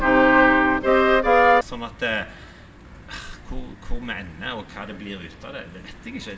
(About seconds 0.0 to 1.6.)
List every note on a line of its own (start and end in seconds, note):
0.00 0.81 C3
0.00 0.81 D#4
0.00 0.81 G4
0.00 0.80 C5
0.82 1.23 C4
0.82 1.21 G4
0.82 1.23 C5
0.82 1.24 D#5
1.21 1.61 B3
1.21 1.61 G#4
1.21 1.61 D5
1.21 1.61 F5